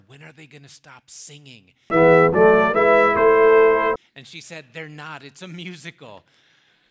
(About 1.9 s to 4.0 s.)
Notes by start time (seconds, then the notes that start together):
1.90 E3 B3 G#4 E5
2.32 F#3 A3 A4 D5
2.72 G#3 E4 B4 E5
3.14 A3 A4 C5